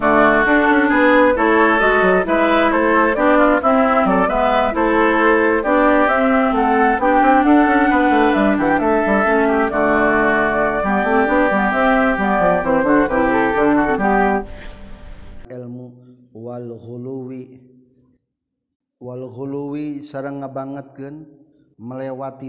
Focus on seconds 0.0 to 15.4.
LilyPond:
<<
  \new Staff \with { instrumentName = "flute" } { \time 4/4 \tempo 4 = 133 d''4 a'4 b'4 cis''4 | dis''4 e''4 c''4 d''4 | e''4 d''8 e''4 c''4.~ | c''8 d''4 e''4 fis''4 g''8~ |
g''8 fis''2 e''8 fis''16 g''16 e''8~ | e''4. d''2~ d''8~ | d''2 e''4 d''4 | c''4 b'8 a'4. g'4 | }
  \new Staff \with { instrumentName = "oboe" } { \time 4/4 fis'2 gis'4 a'4~ | a'4 b'4 a'4 g'8 f'8 | e'4 a'8 b'4 a'4.~ | a'8 g'2 a'4 g'8~ |
g'8 a'4 b'4. g'8 a'8~ | a'4 g'8 fis'2~ fis'8 | g'1~ | g'8 fis'8 g'4. fis'8 g'4 | }
  \new Staff \with { instrumentName = "clarinet" } { \time 4/4 a4 d'2 e'4 | fis'4 e'2 d'4 | c'4. b4 e'4.~ | e'8 d'4 c'2 d'8~ |
d'1~ | d'8 cis'4 a2~ a8 | b8 c'8 d'8 b8 c'4 b4 | c'8 d'8 e'4 d'8. c'16 b4 | }
  \new Staff \with { instrumentName = "bassoon" } { \time 4/4 d4 d'8 cis'8 b4 a4 | gis8 fis8 gis4 a4 b4 | c'4 fis8 gis4 a4.~ | a8 b4 c'4 a4 b8 |
c'8 d'8 cis'8 b8 a8 g8 e8 a8 | g8 a4 d2~ d8 | g8 a8 b8 g8 c'4 g8 f8 | e8 d8 c4 d4 g4 | }
>>